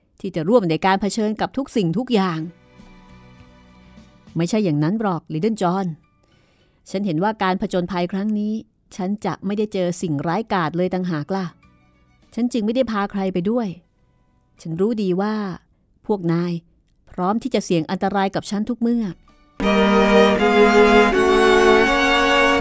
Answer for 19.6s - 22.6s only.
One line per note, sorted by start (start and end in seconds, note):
19.60 20.35 G3
19.60 20.39 A#3
19.60 20.37 A#4
19.60 20.37 D#5
20.38 21.13 G#3
20.38 21.12 B3
20.38 21.12 G#4
20.38 21.13 F5
21.12 21.87 A3
21.12 22.60 C#4
21.12 21.86 F#4
21.12 22.60 F#5
21.86 22.60 A#3
21.86 22.60 C#5